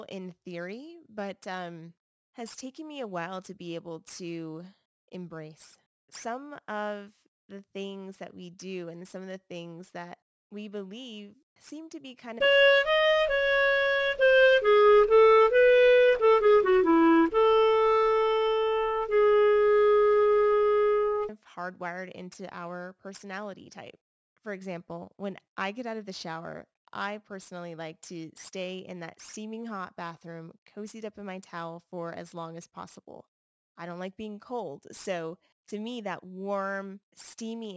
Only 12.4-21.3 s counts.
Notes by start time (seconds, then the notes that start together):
12.40 C#5
12.85 D#5
13.28 C#5
14.18 C5
14.62 G#4
15.07 A4
15.51 B4
16.19 A4
16.40 G#4
16.63 F#4
16.83 E4
17.31 A4
19.08 G#4